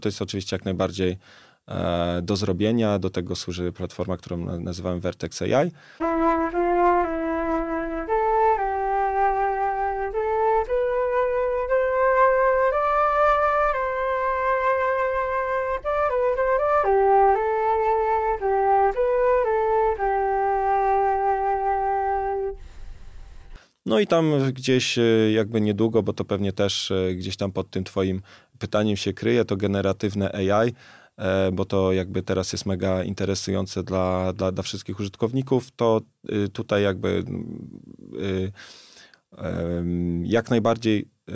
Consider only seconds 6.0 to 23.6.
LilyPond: \new Staff \with { instrumentName = "flute" } { \time 4/4 \tempo 4 = 116 e'4 f'4 e'2 | a'4 g'2. | a'4 b'2 c''4~ | c''4 d''2 c''4~ |
c''2. d''8 b'8 | c''8 d''8 g'4 a'2 | g'4 b'4 a'4 g'4~ | g'1 | }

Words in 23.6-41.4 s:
No i tam gdzieś e, jakby niedługo, bo to pewnie też e, gdzieś tam pod tym twoim pytaniem się kryje, to generatywne AI, e, bo to jakby teraz jest mega interesujące dla, dla, dla wszystkich użytkowników, to tutaj jakby jak najbardziej